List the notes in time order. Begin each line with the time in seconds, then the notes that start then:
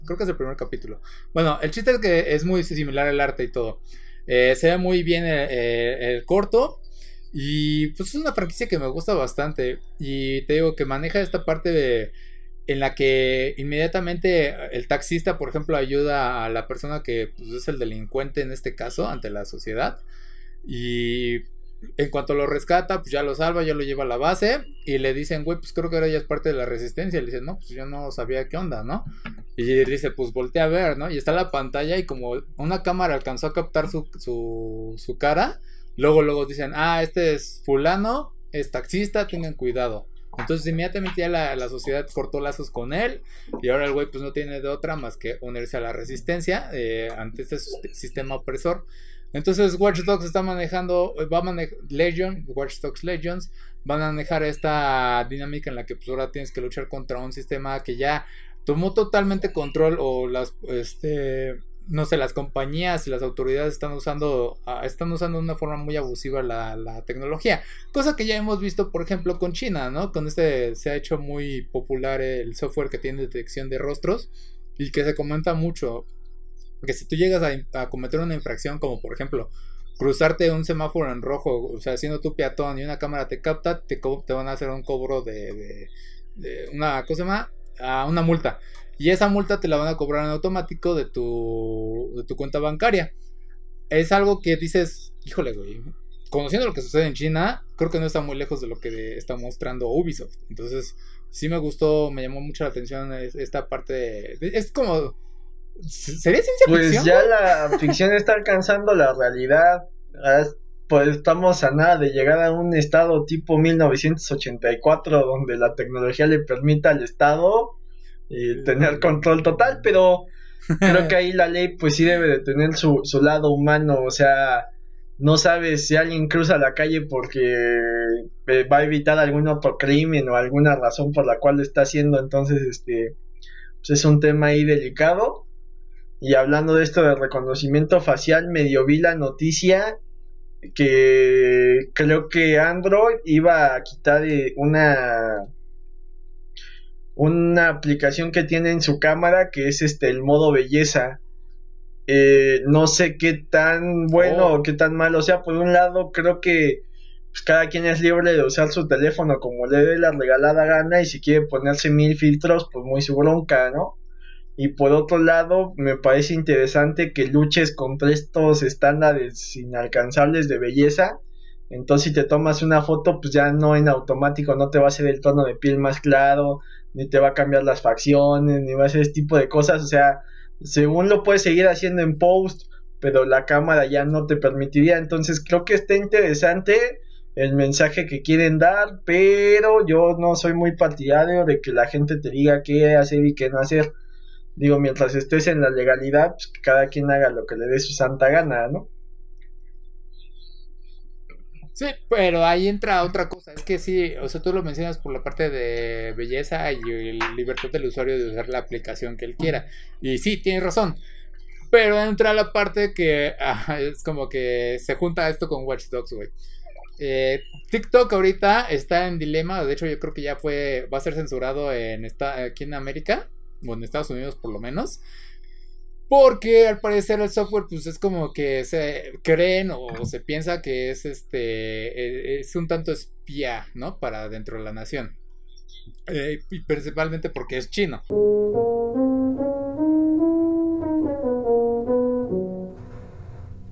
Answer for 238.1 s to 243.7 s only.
238.10 G#3
238.53 A#3
238.94 C4
239.37 C#4
239.77 D#4
240.17 E4
240.81 D#4
241.05 C#4
241.22 B3
241.44 A#3
241.86 B3
242.29 F#3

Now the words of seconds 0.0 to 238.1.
Creo que es el primer capítulo. Bueno, el chiste es que es muy similar el arte y todo. se ve muy bien el corto. Y pues es una franquicia que me gusta bastante. Y te digo que maneja esta parte de en la que inmediatamente el taxista, por ejemplo, ayuda a la persona que pues, es el delincuente en este caso ante la sociedad. Y en cuanto lo rescata, pues ya lo salva, ya lo lleva a la base. Y le dicen, güey, pues creo que ahora ya es parte de la resistencia. Le dicen, no, pues yo no sabía qué onda, ¿no? Y dice, pues voltea a ver, ¿no? Y está la pantalla y como una cámara alcanzó a captar su, su, su cara Luego, luego dicen, ah, este es fulano, es taxista, tengan cuidado. Entonces inmediatamente ya la, sociedad cortó lazos con él y ahora el güey pues no tiene de otra más que unirse a la resistencia eh, ante este sistema opresor. Entonces Watch Dogs está manejando, va a manejar Legion, Watch Dogs Legends, van a manejar esta dinámica en la que pues ahora tienes que luchar contra un sistema que ya tomó totalmente control o las, este, no sé, las compañías y las autoridades están usando, ah, están usando de una forma muy abusiva la, tecnología. Cosa que ya hemos visto, por ejemplo, con China, ¿no? Con este se ha hecho muy popular el software que tiene detección de rostros y que se comenta mucho. Que si tú llegas a, cometer una infracción, como por ejemplo, cruzarte un semáforo en rojo, o sea, siendo tu peatón y una cámara te capta, te, te van a hacer un cobro de, de, una cosa más, a una multa. Y esa multa te la van a cobrar en automático de tu, de tu cuenta bancaria. Es algo que dices, híjole, güey. Conociendo lo que sucede en China, creo que no está muy lejos de lo que está mostrando Ubisoft. Entonces, sí me gustó, me llamó mucho la atención esta parte de, es como ¿Sería ciencia pues ficción? Pues ya la ficción está alcanzando la realidad. Pues estamos a nada de llegar a un estado tipo 1984 donde la tecnología le permita al Estado y tener control total, pero creo que ahí la ley pues sí debe de tener su, su lado humano, o sea, no sabes si alguien cruza la calle porque eh, va a evitar algún otro crimen o alguna razón por la cual lo está haciendo, entonces este pues es un tema ahí delicado. Y hablando de esto de reconocimiento facial, medio vi la noticia que creo que Android iba a quitar eh, una una aplicación que tiene en su cámara que es este el modo belleza. Eh, no sé qué tan bueno oh. o qué tan malo. O sea, por un lado creo que pues cada quien es libre de usar su teléfono como le dé la regalada gana y si quiere ponerse mil filtros, pues muy su bronca, ¿no? Y por otro lado, me parece interesante que luches contra estos estándares inalcanzables de belleza. Entonces, si te tomas una foto, pues ya no en automático, no te va a hacer el tono de piel más claro, ni te va a cambiar las facciones, ni va a hacer ese tipo de cosas. O sea, según lo puedes seguir haciendo en post, pero la cámara ya no te permitiría. Entonces, creo que está interesante el mensaje que quieren dar, pero yo no soy muy partidario de que la gente te diga qué hacer y qué no hacer. Digo, mientras estés en la legalidad, pues que cada quien haga lo que le dé su santa gana, ¿no? Sí, pero ahí entra otra cosa, es que sí, o sea, tú lo mencionas por la parte de belleza y libertad del usuario de usar la aplicación que él quiera. Y sí, tienes razón. Pero entra la parte que es como que se junta esto con Watch Dogs, güey. Eh, TikTok ahorita está en dilema. De hecho, yo creo que ya fue. Va a ser censurado en aquí en América. O en Estados Unidos, por lo menos. Porque al parecer el software, pues es como que se creen o se piensa que es este. E, es un tanto espía, ¿no? Para dentro de la nación. Eh, y principalmente porque es chino.